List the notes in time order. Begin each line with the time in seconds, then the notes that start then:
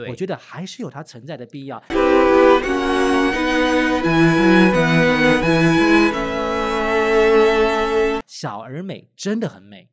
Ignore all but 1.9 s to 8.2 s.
1.90 C4 E4 G4 B4
2.29 B3
2.62 A#3 C#4 F#4 F#5
3.32 B3 D#4 B4
4.01 E3 E4 G#5
4.38 F#3
4.73 E3 B3 F#5
5.07 D#3
5.42 E3 E4 G#5
5.79 G#3
6.11 A3 C#4 E5
6.83 A4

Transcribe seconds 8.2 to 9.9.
小而美，真的很美。